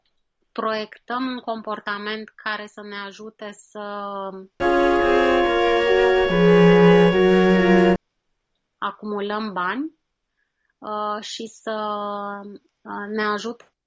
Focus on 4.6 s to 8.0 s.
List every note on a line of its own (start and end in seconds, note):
4.60 5.00 C#4
4.60 5.86 F4
4.60 5.44 G#4
4.60 7.96 C#5
5.02 5.44 C4
5.44 6.29 A#3
5.44 6.29 A#4
5.86 6.28 F#4
6.29 7.12 F3
6.29 7.12 G#4
6.29 7.13 B4
7.12 7.96 F#3
7.12 7.54 F#4
7.12 7.96 A#4
7.55 7.96 F4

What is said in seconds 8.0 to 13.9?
acumulăm bani uh, și să uh, ne ajute